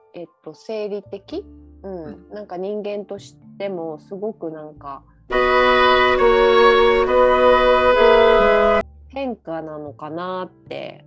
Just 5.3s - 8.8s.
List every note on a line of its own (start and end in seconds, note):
5.30 6.19 B3
5.30 7.93 F#4
5.30 6.18 B4
5.30 6.17 D#5
6.17 7.06 A#3
6.17 7.05 C#5
6.17 7.06 C#5
7.06 7.94 B3
7.06 8.81 B4
7.06 7.94 D#5
7.93 8.38 A#3
7.93 8.81 G#4
7.93 8.81 E5
8.38 8.81 G#3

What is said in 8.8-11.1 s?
変化なのかなって。